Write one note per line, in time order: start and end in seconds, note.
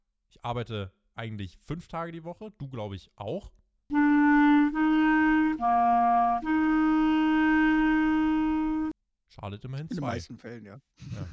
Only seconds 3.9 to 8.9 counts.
3.90 4.71 D4
4.71 5.54 D#4
5.58 6.41 A#3
6.42 8.92 D#4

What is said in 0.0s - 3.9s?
Ich arbeite eigentlich fünf Tage die Woche. Du, glaube ich, auch.